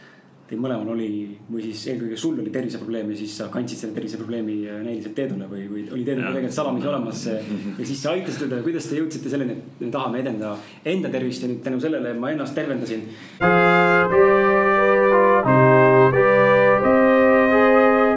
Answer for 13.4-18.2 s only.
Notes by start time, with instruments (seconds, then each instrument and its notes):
13.40 tuba F3, trombone G#4, horn C5, trumpet F5
14.09 tuba G3, trombone G4, trumpet D5
14.76 horn B4
15.11 trombone F4
15.43 tuba C3, trombone D#4, horn G4, trumpet C5
16.11 tuba G3, trombone G4, horn B4, trumpet D5
16.79 tuba C4, horn C5, trumpet D#5
17.51 trombone G#4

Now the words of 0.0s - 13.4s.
teil mõlemal oli või siis eelkõige sul oli terviseprobleem ja siis sa kandsid selle terviseprobleemi äh, näiliselt Teedule või, või oli Teedul tegelikult salamisi olemas. ja siis sa aitasid teda, kuidas te jõudsite selleni, et me tahame edendada enda tervist ja nüüd tänu sellele ma ennast tervendasin.